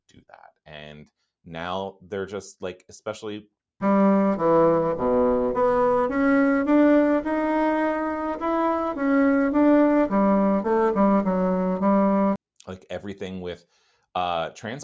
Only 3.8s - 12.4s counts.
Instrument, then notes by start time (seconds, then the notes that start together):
bassoon
3.81 G3
4.37 E3
4.97 B2
5.54 B3
6.09 C#4
6.65 D4
7.24 D#4
8.40 E4
8.95 C#4
9.51 D4
10.09 G3
10.63 A3
10.94 G3
11.23 F#3
11.79 G3